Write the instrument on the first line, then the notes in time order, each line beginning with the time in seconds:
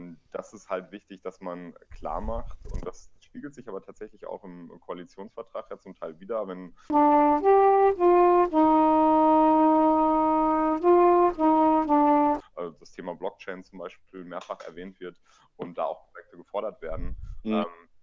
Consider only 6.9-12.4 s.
saxophone
6.90 D4
7.41 G4
7.95 F4
8.48 D#4
10.79 F4
11.35 D#4
11.84 D4